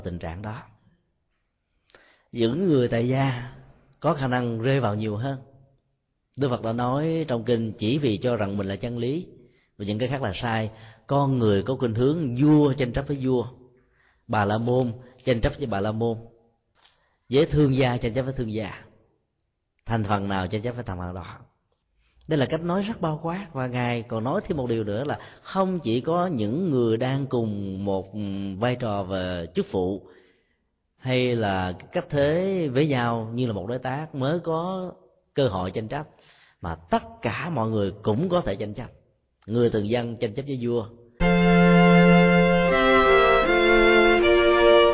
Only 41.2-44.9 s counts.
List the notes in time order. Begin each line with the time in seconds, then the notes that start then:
41.20 F3 A4 C5 F5
42.67 C4 G4 E5
43.05 A#3
43.45 A3 F4 F5
44.18 A#3 A#4 D5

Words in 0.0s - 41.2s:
tình trạng đó. Những người tại gia có khả năng rơi vào nhiều hơn. Đức phật đã nói trong kinh chỉ vì cho rằng mình là chân lý và những cái khác là sai. Con người có khuynh hướng vua tranh chấp với vua, bà la môn tranh chấp với bà la môn với thương gia tranh chấp với thương gia, thành phần nào tranh chấp với thành phần đó. Đây là cách nói rất bao quát, và ngài còn nói thêm một điều nữa là không chỉ có những người đang cùng một vai trò về chức vụ, hay là cách thế với nhau như là một đối tác mới có cơ hội tranh chấp, mà tất cả mọi người cũng có thể tranh chấp người thường dân tranh chấp với vua.